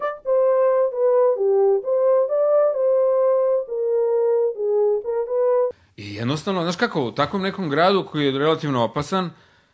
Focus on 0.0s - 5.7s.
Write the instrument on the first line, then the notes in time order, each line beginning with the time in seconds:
horn
0.00 D5
0.25 C5
0.91 B4
1.36 G4
1.83 C5
2.28 D5
2.74 C5
3.68 A#4
4.55 G#4
5.03 A#4
5.26 B4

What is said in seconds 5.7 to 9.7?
i jednostavno, znaš kako, u takvom nekom gradu koji je relativno opasan,